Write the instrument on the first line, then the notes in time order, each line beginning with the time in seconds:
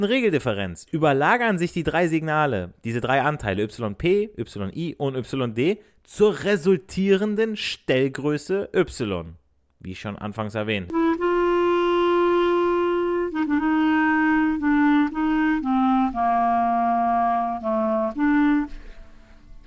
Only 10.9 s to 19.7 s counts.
clarinet
10.90 E4
11.18 F4
13.31 D#4
13.46 D4
13.58 D#4
14.58 D4
15.11 D#4
15.61 C4
16.12 A#3
17.61 A3
18.15 D4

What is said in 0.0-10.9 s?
Regeldifferenz überlagern sich die drei Signale, diese drei Anteile YP, YI und YD, zur resultierenden Stellgröße Y. Wie schon anfangs erwähnt,